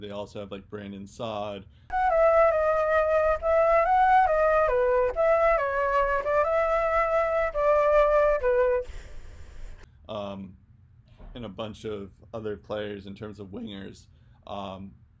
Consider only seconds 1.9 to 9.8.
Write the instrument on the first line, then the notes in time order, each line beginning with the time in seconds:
flute
1.90 F#5
2.10 E5
2.51 D#5
3.41 E5
3.85 F#5
4.26 D#5
4.68 B4
5.15 E5
5.57 C#5
6.24 D5
6.44 E5
7.53 D5
8.41 B4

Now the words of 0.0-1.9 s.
They also have like Brandon Saad